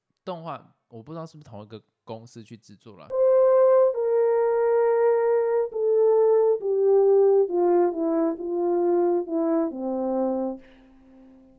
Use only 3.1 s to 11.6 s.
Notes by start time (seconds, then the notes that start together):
3.10 C5
3.94 A#4
5.71 A4
6.60 G4
7.48 F4
7.92 E4
8.38 F4
9.26 E4
9.71 C4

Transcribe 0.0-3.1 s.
动画，我不知道是不是同一个公司去制作了。